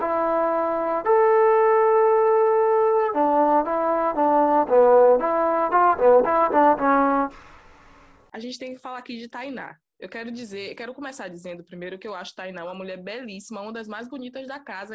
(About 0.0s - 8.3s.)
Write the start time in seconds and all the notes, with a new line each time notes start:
0.00 E4
1.05 A4
3.13 D4
3.65 E4
4.15 D4
4.68 B3
5.19 E4
5.71 F4
5.97 B3
6.24 E4
6.51 D4
6.77 C#4